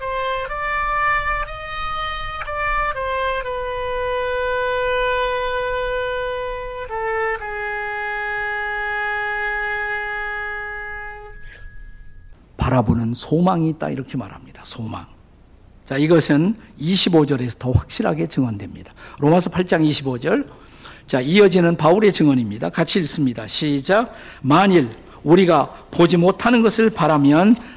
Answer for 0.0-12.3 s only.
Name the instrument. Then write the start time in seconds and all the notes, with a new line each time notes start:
oboe
0.00 C5
0.48 D5
1.46 D#5
2.45 D5
2.94 C5
3.43 B4
6.89 A4
7.39 G#4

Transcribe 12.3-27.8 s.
바라보는 소망이 있다 이렇게 말합니다. 소망. 자, 이것은 25절에서 더 확실하게 증언됩니다. 로마서 8장 25절. 자, 이어지는 바울의 증언입니다. 같이 읽습니다. 시작. 만일 우리가 보지 못하는 것을 바라면